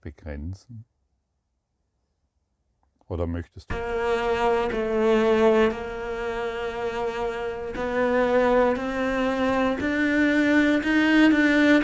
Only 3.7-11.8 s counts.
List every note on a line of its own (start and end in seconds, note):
3.70 4.69 A#3
4.72 5.71 A3
5.71 7.74 A#3
7.75 8.76 B3
8.76 9.77 C4
9.80 10.82 D4
10.83 11.31 D#4
11.31 11.82 D4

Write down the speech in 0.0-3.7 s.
begrenzen? Oder möchtest